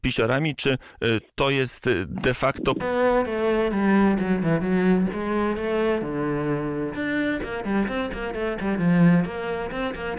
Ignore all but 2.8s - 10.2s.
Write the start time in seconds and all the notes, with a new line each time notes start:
2.80 B3
3.25 A3
3.71 G3
4.19 F#3
4.42 E3
4.60 F#3
5.13 G#3
5.56 A3
6.01 D3
6.94 D4
7.43 A#3
7.64 G3
7.87 C4
8.13 A#3
8.34 A3
8.60 G3
8.78 F3
9.24 A#3
9.71 C4
9.94 A#3